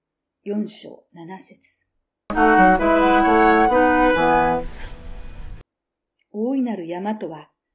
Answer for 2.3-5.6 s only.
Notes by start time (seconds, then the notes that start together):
2.30 A3 D#4 F#4 F#5
2.57 F#3
2.77 G#3 E4 B4 E5
2.99 F#5
3.22 A3 C#5
3.67 B3 D#4 B4
4.13 E3 B3 G#5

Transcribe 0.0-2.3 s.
四章七節